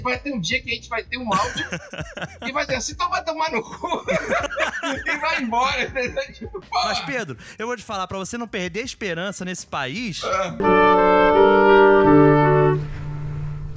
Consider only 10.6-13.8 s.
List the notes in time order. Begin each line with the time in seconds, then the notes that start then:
10.60 F#3 D4 A4 D5
10.96 C5
11.32 G3 A#4
11.66 G4
12.04 D3 A4
12.41 F#4